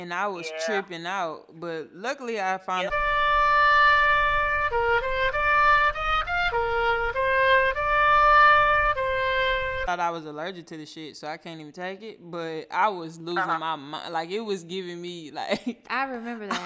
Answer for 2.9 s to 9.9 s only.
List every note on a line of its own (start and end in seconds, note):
2.90 4.71 D5
4.71 5.01 A#4
5.01 5.32 C5
5.32 5.92 D5
5.94 6.24 D#5
6.26 6.52 F5
6.52 7.12 A#4
7.14 7.74 C5
7.74 8.96 D5
8.96 9.86 C5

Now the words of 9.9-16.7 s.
out I was allergic to the shit, so I can't even take it. But I was losing Uh-huh. my mind. Like it was giving me like I remember that.